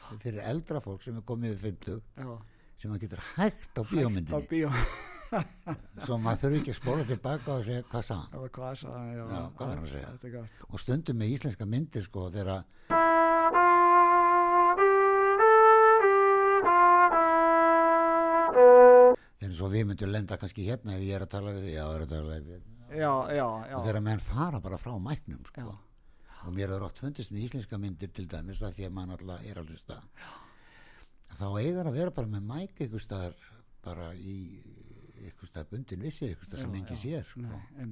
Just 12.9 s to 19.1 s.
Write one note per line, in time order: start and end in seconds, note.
12.90 13.52 E4
13.53 14.77 F4
14.77 15.38 G4
15.38 16.00 A4
16.00 16.63 G4
16.65 17.11 F4
17.11 18.52 E4
18.52 19.15 B3